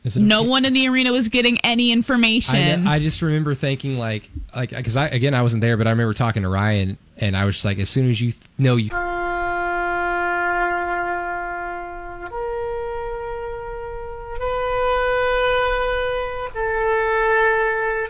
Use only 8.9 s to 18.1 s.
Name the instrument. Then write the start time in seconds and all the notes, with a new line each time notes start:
oboe
8.90 F4
12.30 A#4
14.39 B4
16.55 A4